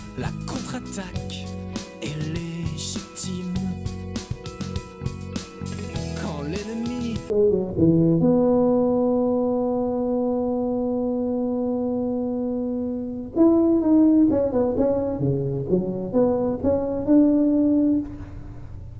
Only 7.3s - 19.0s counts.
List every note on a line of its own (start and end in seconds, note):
7.30 7.50 G#3
7.50 7.73 F#3
7.77 8.20 E3
8.20 13.32 B3
13.35 13.81 E4
13.81 14.27 D#4
14.30 14.52 C#4
14.52 14.75 B3
14.77 15.19 C#4
15.19 15.65 C#3
15.69 16.12 F#3
16.12 16.59 B3
16.63 17.06 C#4
17.06 17.99 D4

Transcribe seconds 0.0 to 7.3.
la contre-attaque est légitime. Quand l'ennemi